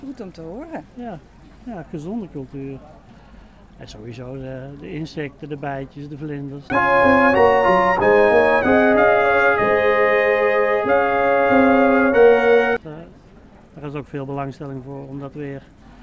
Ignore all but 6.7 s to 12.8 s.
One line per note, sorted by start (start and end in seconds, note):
6.70 7.02 C#4
6.70 7.32 F4
6.70 8.00 C#5
6.70 7.35 G#5
7.03 7.35 C4
7.32 7.66 A#3
7.32 7.63 F#4
7.32 7.99 A#5
7.63 7.98 F#3
7.63 7.95 F4
8.00 8.30 G#3
8.00 8.63 D#4
8.00 8.31 C5
8.00 8.62 G#5
8.30 8.61 A#3
8.30 8.64 C#5
8.62 8.94 C4
8.62 12.12 G#4
8.62 9.24 D#5
8.62 8.94 F#5
8.94 9.58 C#4
8.94 9.57 F5
9.24 9.56 C#5
9.57 10.84 G#3
9.57 10.86 C5
9.57 10.85 D#5
10.84 11.48 C#4
10.84 12.77 C#5
10.84 12.13 F5
11.49 12.13 C4
12.12 12.77 A#3
12.12 12.76 A#4
12.12 12.77 F#5